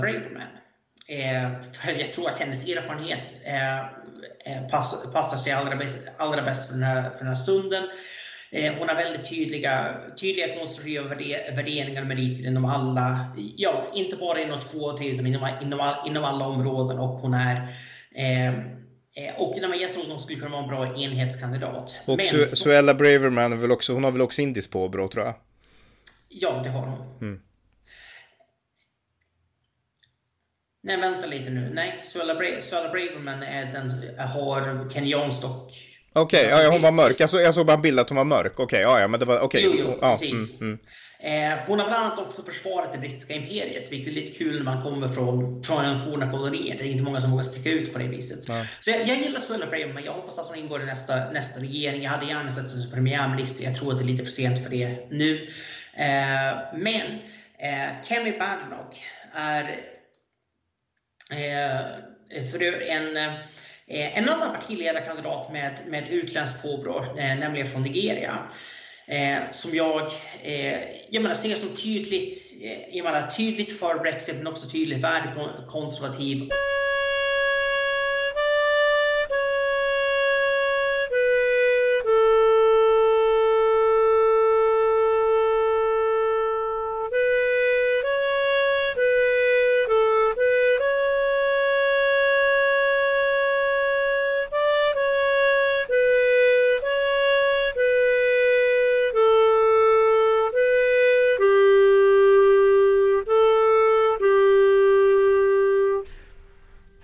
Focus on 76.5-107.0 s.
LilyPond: \new Staff \with { instrumentName = "clarinet" } { \time 4/4 \tempo 4 = 65 cis''2 d''4 cis''4~ | cis''4 b'4 a'2~ | a'2.~ a'8 b'8~ | b'8 cis''4 b'4 a'8 b'8 cis''8~ |
cis''2.~ cis''8 d''8 | cis''4 b'4 cis''4 b'4~ | b'8 a'4. b'4 g'4~ | g'4 a'4 g'2 | }